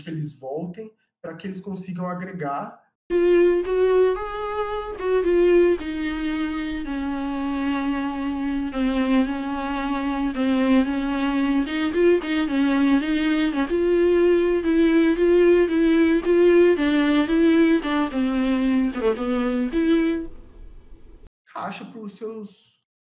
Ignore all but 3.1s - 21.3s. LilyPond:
\new Staff \with { instrumentName = "viola" } { \time 4/4 \tempo 4 = 112 f'4 fis'4 gis'4. fis'8 | f'4 dis'2 cis'4~ | cis'2~ cis'8 c'4 cis'8~ | cis'4. c'4 cis'4. |
dis'8 f'8 dis'8 cis'4 dis'4 cis'16 f'16~ | f'4. e'4 f'4 e'8~ | e'8 f'4 d'4 e'4 d'8 | c'4. b16 a16 b4 e'4 | }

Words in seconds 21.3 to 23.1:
caixa para os seus